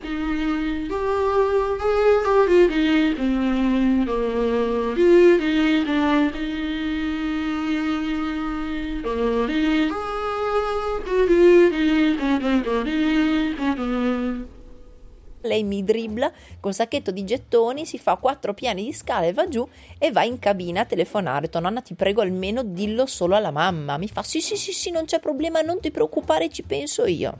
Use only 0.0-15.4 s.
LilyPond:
\new Staff \with { instrumentName = "viola" } { \time 4/4 \tempo 4 = 133 dis'2 g'2 | gis'4 g'8 f'8 dis'4 c'4~ | c'4 ais2 f'4 | dis'4 d'4 dis'2~ |
dis'1 | ais4 dis'4 gis'2~ | gis'8 fis'8 f'4 dis'4 cis'8 c'8 | ais8 dis'4. cis'8 b4. | }